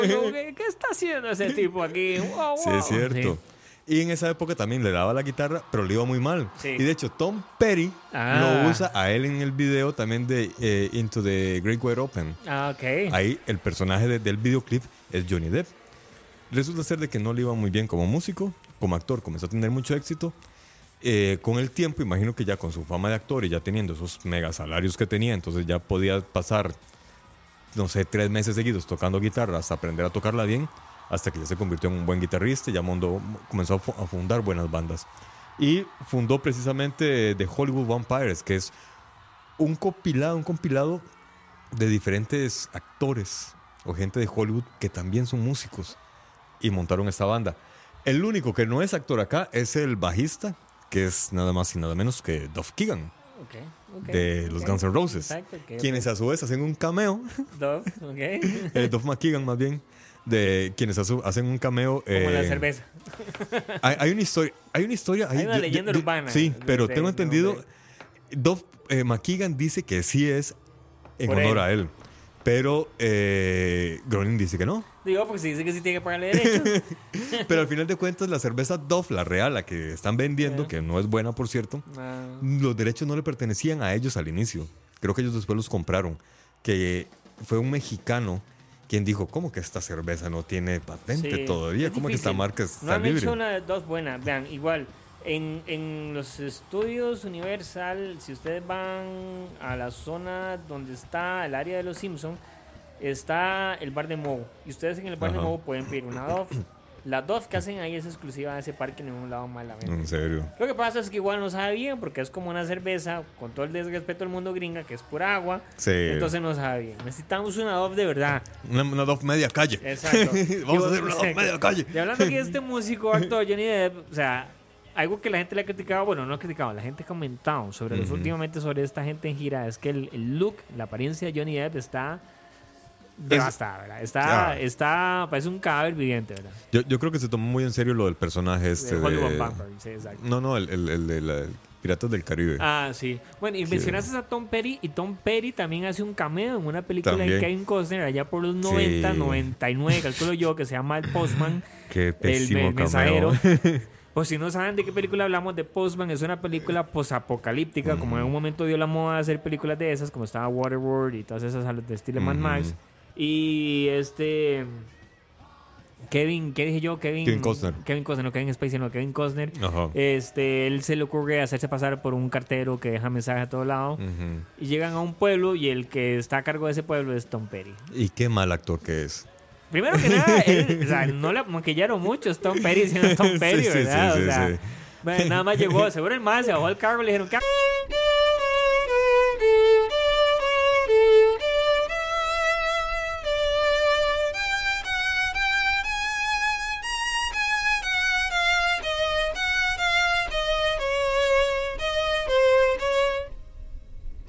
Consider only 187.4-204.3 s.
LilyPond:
\new Staff \with { instrumentName = "violin" } { \time 4/4 \tempo 4 = 121 cis''4 d''4 cis''4 b'4 | a'4 d''4 cis''4 a'4 | d''4 e''2~ e''8. d''16~ | d''2 g''4 fis''4 |
g''4 gis''2 ais''4 | gis''4 fis''4 f''4 dis''4 | fis''4 f''4 dis''4 cis''4~ | cis''4 dis''4 c''4 cis''4 | }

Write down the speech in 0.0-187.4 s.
¿qué, está haciendo ese tipo aquí? Wow, Sí, wow. es cierto. Sí. Y en esa época también le daba la guitarra, pero le iba muy mal. Sí. Y de hecho, Tom Petty Ah. lo usa a él en el video también de eh, Into the Great Wide Open. Ah, ok. Ahí el personaje de- del videoclip es Johnny Depp. Resulta ser de que no le iba muy bien como músico, como actor, comenzó a tener mucho éxito. Eh, con el tiempo, imagino que ya con su fama de actor y ya teniendo esos mega salarios que tenía, entonces ya podía pasar, no sé, tres meses seguidos tocando guitarra hasta aprender a tocarla bien, hasta que ya se convirtió en un buen guitarrista y ya mondó- comenzó a, fu- a fundar buenas bandas. Y fundó precisamente The Hollywood Vampires, que es un compilado, un compilado de diferentes actores o gente de Hollywood que también son músicos y montaron esta banda. El único que no es actor acá es el bajista, que es nada más y nada menos que Duff Keegan, de los ok. Guns N' Roses, Exacto, quienes a su vez hacen un cameo, ok. eh, Duff McKeegan más bien, de quienes hacen un cameo. Como la eh, cerveza. Hay, hay una historia, hay una historia, Hay una leyenda urbana Sí, pero tengo entendido, Duff eh, McKeegan dice que sí es en Por honor él. a él, pero eh, Groening dice que no. Digo, porque si dice que sí tiene que pagarle derechos. Pero al final de cuentas, la cerveza Dove, la real, la que están vendiendo, que no es buena, por cierto, Ah, los derechos no le pertenecían a ellos al inicio. Creo que ellos después los compraron. Que fue un mexicano quien dijo, ¿cómo que esta cerveza no tiene patente sí. todavía? Es ¿Cómo que esta marca está No han libre? hecho una de dos buenas. Vean, igual, en, en los estudios Universal, si ustedes van a la zona donde está el área de los Simpsons, está el bar de Moe. Y ustedes en el bar de. Moe pueden pedir una Dove. La Dove que hacen ahí es exclusiva de ese parque, en ningún lado más la venden. En serio. Lo que pasa es que igual no sabe bien porque es como una cerveza, con todo el desrespeto del mundo gringa, que es pura agua. Sí. Entonces no sabe bien. Necesitamos una Dove de verdad. Una, una Dove media calle. Exacto. Vamos Y a hacer una exacto. media calle. Y hablando aquí de este músico, actor Johnny Depp, o sea, algo que la gente le ha criticado, bueno, no ha criticado, la gente ha comentado sobre los últimamente sobre esta gente en gira, es que el, el look, la apariencia de Johnny Depp está devastada, ¿verdad? Está, Ah. está, parece un cadáver viviente, ¿verdad? Yo, yo creo que se tomó muy en serio lo del personaje este de de... Hollywood Vampire, sí, exacto. No, no, el, el, de Piratas del Caribe. Ah, sí. Bueno, y mencionaste a Tom Petty, y Tom Petty también hace un cameo en una película También. de Kevin Costner allá por los 90, Sí. 99, calculo yo, que se llama El Postman. Qué el, pésimo el mensajero. Pues si no saben de qué película hablamos de Postman, es una película posapocalíptica, como en un momento dio la moda de hacer películas de esas, como estaba Waterworld y todas esas de estilo Mad Ujú. Max. Y este Kevin, ¿qué dije yo? Kevin Kevin Costner. Kevin Costner, no Kevin Spacey, no Kevin Costner. Ajá. Este, él se le ocurre hacerse pasar por un cartero que deja mensajes a todo lado. Y llegan a un pueblo y el que está a cargo de ese pueblo es Tom Petty. Y qué mal actor que es. Primero que nada, él, o sea, no le maquillaron mucho es Tom Petty siendo Tom Petty, Sí, sí, ¿verdad? sí, o sea, bueno, nada más llegó, seguro el más se bajó el carro, le dijeron.